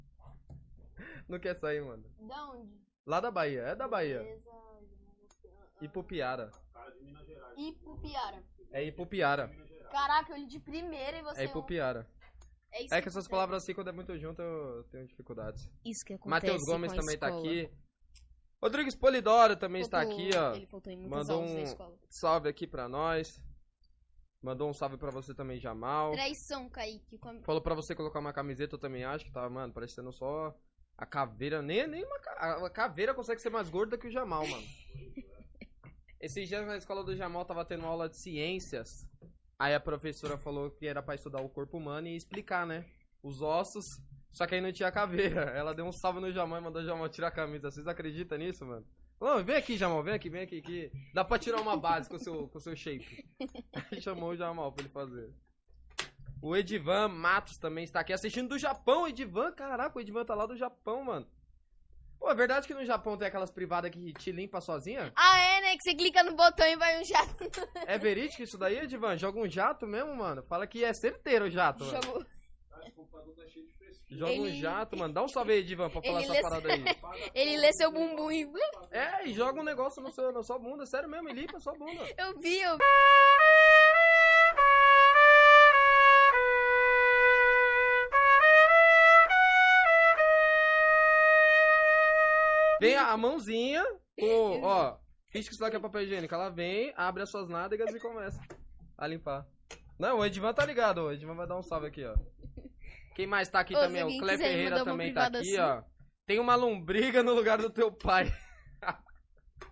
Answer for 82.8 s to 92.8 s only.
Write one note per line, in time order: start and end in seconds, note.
82.80 83.38 C#5
83.38 83.93 D#5
83.93 84.52 E5
84.57 85.13 C#5
85.13 85.72 D5
85.72 86.31 C#5
86.32 88.09 B4
88.12 88.40 C#5
88.40 88.67 D#5
88.67 89.26 E5
89.29 89.85 F#5
89.85 90.14 E5
90.16 92.79 D#5